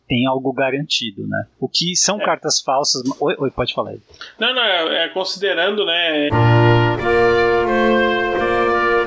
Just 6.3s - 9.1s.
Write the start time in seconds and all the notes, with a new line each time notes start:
6.30 A#2 D4 F4 A#4
6.98 A#3 F4 A#4 D5
7.65 A3 C5
8.37 A#3 D5
8.72 A#4